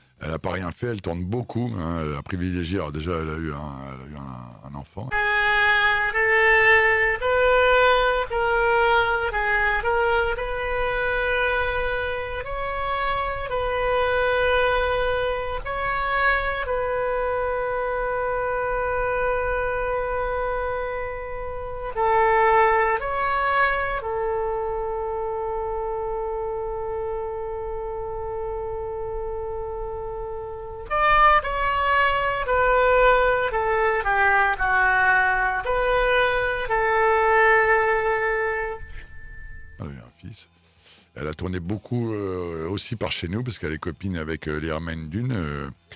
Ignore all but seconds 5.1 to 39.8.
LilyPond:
\new Staff \with { instrumentName = "oboe" } { \time 4/4 \tempo 4 = 57 gis'4 a'4 b'4 ais'4 | gis'8 ais'8 b'2 cis''4 | b'2 cis''4 b'4~ | b'1 |
a'4 cis''4 a'2~ | a'1~ | a'8 d''8 cis''4 b'4 a'8 g'8 | fis'4 b'4 a'2 | }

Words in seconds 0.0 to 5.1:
elle n'a pas rien fait. Elle tourne beaucoup. hein. Elle a privilégié. Alors, déjà, elle a eu un, elle a eu un, un enfant.